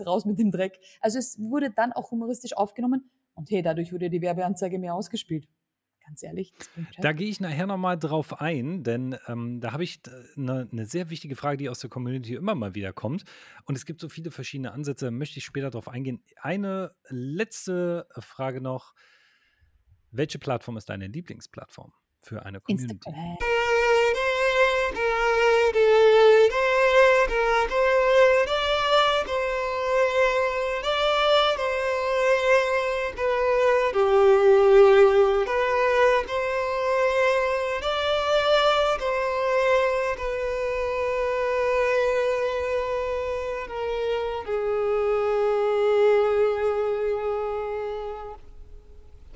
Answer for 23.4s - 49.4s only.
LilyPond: \new Staff \with { instrumentName = "violin" } { \time 4/4 \tempo 4 = 77 ais'4 c''4 ais'4 a'4 | c''4 ais'8 c''4 d''4 c''8~ | c''4. d''4 c''4.~ | c''8 b'4 g'2 b'8~ |
b'8 c''2 d''4. | c''4. b'2~ b'8~ | b'2 ais'4 gis'4~ | gis'1 | }